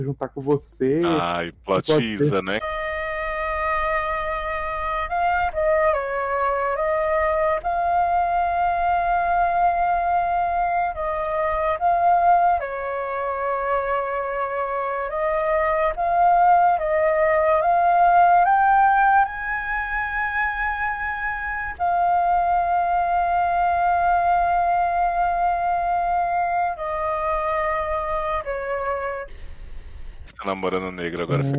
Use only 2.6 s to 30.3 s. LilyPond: \new Staff \with { instrumentName = "flute" } { \time 4/4 \tempo 4 = 72 dis''2. f''8 dis''8 | cis''4 dis''4 f''2~ | f''2 dis''4 f''4 | cis''2. dis''4 |
f''4 dis''4 f''4 g''4 | gis''2. f''4~ | f''1~ | f''4 dis''2 cis''4 | }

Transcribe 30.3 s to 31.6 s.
Que tá namorando negro agora